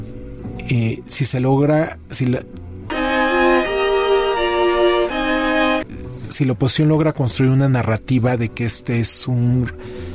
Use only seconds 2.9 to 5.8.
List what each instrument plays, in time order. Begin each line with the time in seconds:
2.90 cello C4, viola D#4, violin D#5 G#5
3.29 viola F4
3.64 cello A#3, viola G4, violin A#5
4.36 viola F4, violin D5
5.08 cello C4, viola D#4, violin D#5 G#5